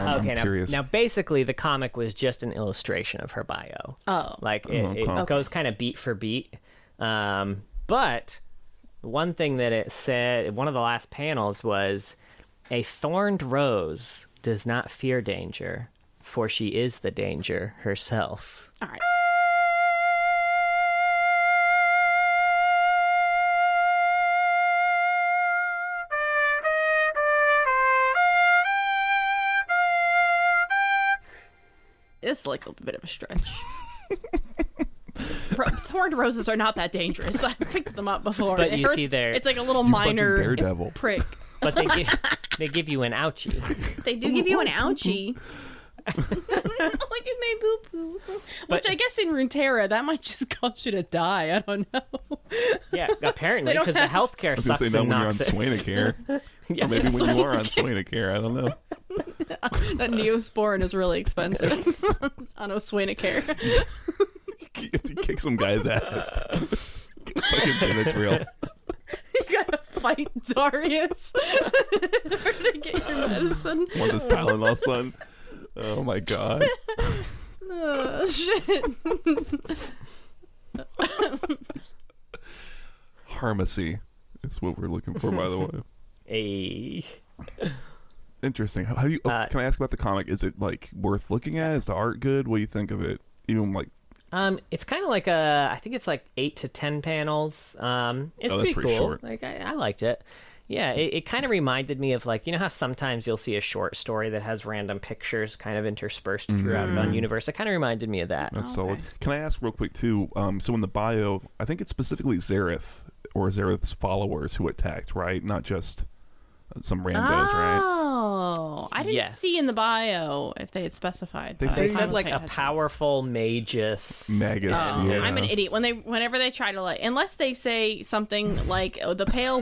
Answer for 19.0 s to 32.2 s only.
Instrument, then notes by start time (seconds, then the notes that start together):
trumpet
19.00 F5
26.10 D5
26.63 D#5
27.15 D5
27.65 C5
28.14 F5
28.64 G5
29.68 F5
30.69 G5